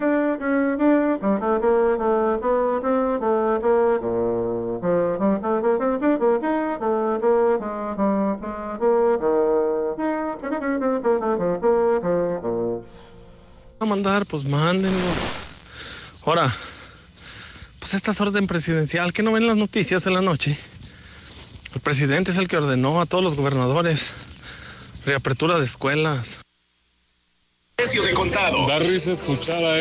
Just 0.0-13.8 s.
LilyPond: \new Staff \with { instrumentName = "bassoon" } { \time 4/4 \tempo 4 = 150 d'4 cis'4 d'4 g8 a8 | ais4 a4 b4 c'4 | a4 ais4 ais,2 | f4 g8 a8 ais8 c'8 d'8 ais8 |
dis'4 a4 ais4 gis4 | g4 gis4 ais4 dis4~ | dis4 dis'4 cis'16 dis'16 cis'8 c'8 ais8 | a8 f8 ais4 f4 ais,4 | }